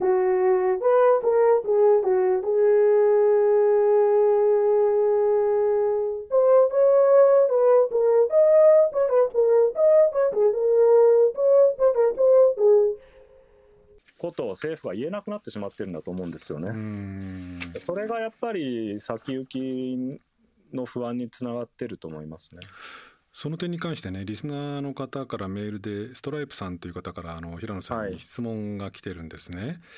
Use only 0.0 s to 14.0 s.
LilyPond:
\new Staff \with { instrumentName = "horn" } { \time 4/4 \tempo 4 = 148 fis'2 b'4 ais'4 | gis'4 fis'4 gis'2~ | gis'1~ | gis'2.~ gis'8 c''8~ |
c''8 cis''2 b'4 ais'8~ | ais'8 dis''4. cis''8 b'8 ais'4 | dis''4 cis''8 gis'8 ais'2 | cis''4 c''8 ais'8 c''4 gis'4 | }